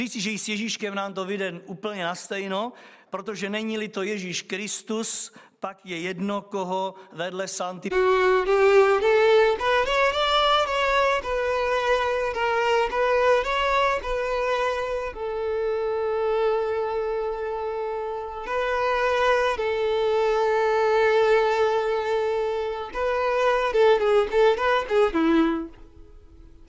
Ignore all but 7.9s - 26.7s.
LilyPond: \new Staff \with { instrumentName = "violin" } { \time 4/4 \tempo 4 = 108 fis'4 g'4 a'4 b'8 cis''8 | d''4 cis''4 b'2 | ais'4 b'4 cis''4 b'4~ | b'4 a'2.~ |
a'2. b'4~ | b'4 a'2.~ | a'2. b'4~ | b'8 a'8 gis'8 a'8 b'8 gis'8 e'4 | }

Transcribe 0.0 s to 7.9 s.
říct, že i s Ježíškem nám to vyjde úplně na stejno, protože není-li to Ježíš Kristus, pak je jedno, koho vedle Santy